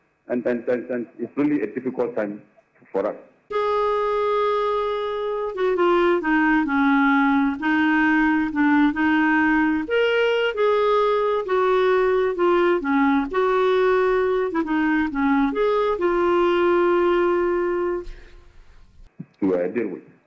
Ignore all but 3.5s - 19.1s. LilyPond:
\new Staff \with { instrumentName = "clarinet" } { \time 4/4 \tempo 4 = 132 gis'1~ | gis'8 fis'8 f'4 dis'4 cis'4~ | cis'4 dis'2 d'4 | dis'2 ais'4. gis'8~ |
gis'4. fis'2 f'8~ | f'8 cis'4 fis'2~ fis'8~ | fis'16 e'16 dis'4 cis'4 gis'4 f'8~ | f'1 | }